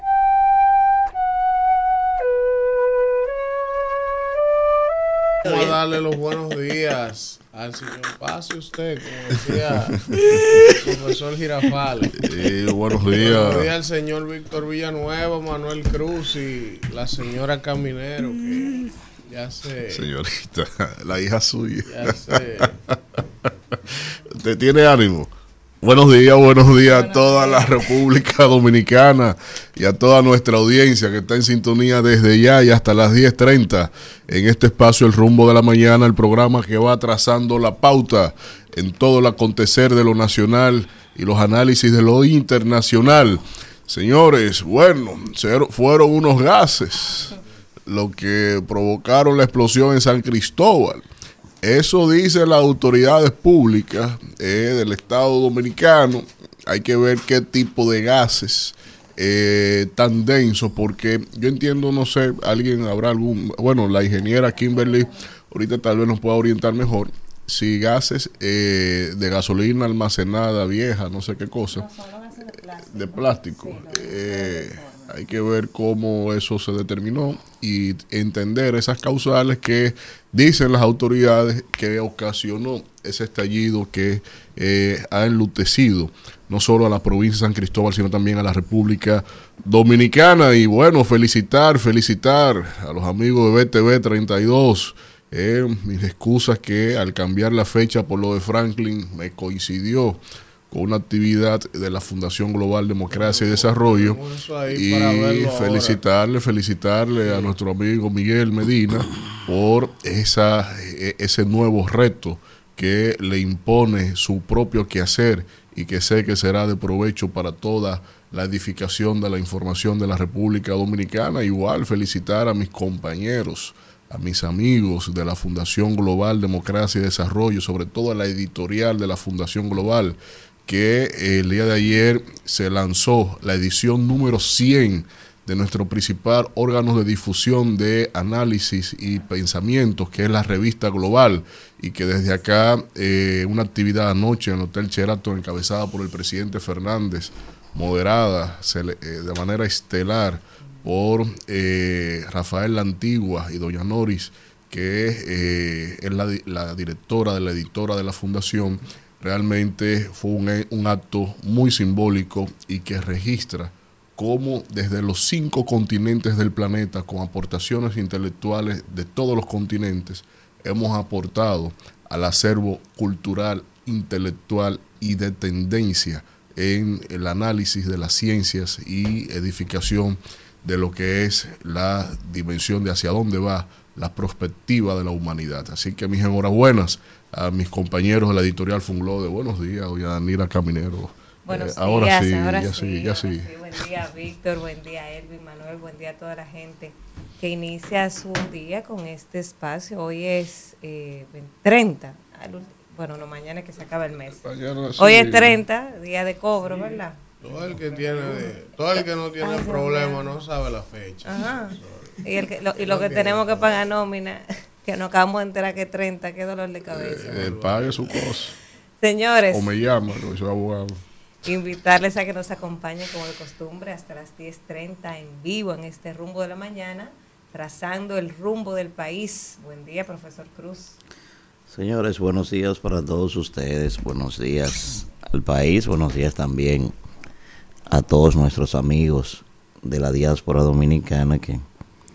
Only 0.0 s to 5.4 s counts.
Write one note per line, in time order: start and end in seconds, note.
0.00 1.09 G5
1.12 2.20 F#5
2.20 3.26 B4
3.26 4.35 C#5
4.35 4.88 D5
4.88 5.42 E5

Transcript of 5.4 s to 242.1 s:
a darle los buenos días al señor. Pase usted, como decía el profesor Girafales. Sí, buenos Buenos días días. al señor Víctor Villanueva, Manuel Cruz y la señora Caminero, que ya se... Señorita, la hija suya. Ya se ¿Te tiene ánimo? Buenos días, buenos días a toda la República Dominicana y a toda nuestra audiencia que está en sintonía desde ya y hasta las 10.30 en este espacio El Rumbo de la Mañana, el programa que va trazando la pauta en todo el acontecer de lo nacional y los análisis de lo internacional. Señores, bueno, fueron unos gases lo que provocaron la explosión en San Cristóbal. Eso dicen las autoridades públicas eh, del Estado Dominicano. Hay que ver qué tipo de gases eh, tan densos, porque yo entiendo, no sé, alguien habrá algún, bueno, la ingeniera Kimberly ahorita tal vez nos pueda orientar mejor, si gases eh, de gasolina almacenada vieja, no sé qué cosa, de plástico. Eh, hay que ver cómo eso se determinó y entender esas causales que dicen las autoridades que ocasionó ese estallido que eh, ha enlutecido no solo a la provincia de San Cristóbal, sino también a la República Dominicana. Y bueno, felicitar, felicitar a los amigos de BTV 32. Eh, mis excusas que al cambiar la fecha por lo de Franklin me coincidió con una actividad de la Fundación Global Democracia y Desarrollo. Y felicitarle, felicitarle a nuestro amigo Miguel Medina por esa, e- ese nuevo reto que le impone su propio quehacer y que sé que será de provecho para toda la edificación de la información de la República Dominicana. Igual felicitar a mis compañeros, a mis amigos de la Fundación Global Democracia y Desarrollo, sobre todo a la editorial de la Fundación Global, que eh, el día de ayer se lanzó la edición número 100 de nuestro principal órgano de difusión de análisis y pensamientos, que es la revista Global, y que desde acá, eh, una actividad anoche en el Hotel Sheraton, encabezada por el presidente Fernández, moderada eh, de manera estelar por Rafael La Antigua y Doña Noris, que es la directora de la editora de la fundación, realmente fue un, acto muy simbólico y que registra cómo desde los cinco continentes del planeta, con aportaciones intelectuales de todos los continentes, hemos aportado al acervo cultural, intelectual y de tendencia en el análisis de las ciencias y edificación de lo que es la dimensión de hacia dónde va la perspectiva de la humanidad. Así que mis enhorabuenas a mis compañeros de la editorial Fungló de Buenos Días, doña Danila Caminero. Buenos Eh, ahora días, sí, ahora ya sí, sí, ya ahora sí. Buen día, Víctor, buen día, Elvin, Manuel, buen día a toda la gente que inicia su día con este espacio. Hoy es eh, 30, al ulti- bueno, no, mañana es que se acaba el mes. Mañana Hoy sí. es 30, día de cobro, ¿verdad? Todo el que tiene, todo el que no tiene Ay, problema no sabe la fecha. Ajá. Y, el que, lo, y lo que tenemos que pagar nómina, que nos acabamos de enterar que es 30, qué dolor de cabeza. Eh, pague su cosa. Señores, O me llama, que soy abogado. invitarles a que nos acompañen como de costumbre hasta las 10.30 en vivo en este rumbo de la mañana, trazando el rumbo del país. Buen día, profesor Cruz. Señores, buenos días para todos ustedes, buenos días al país, buenos días también a todos nuestros amigos de la diáspora dominicana que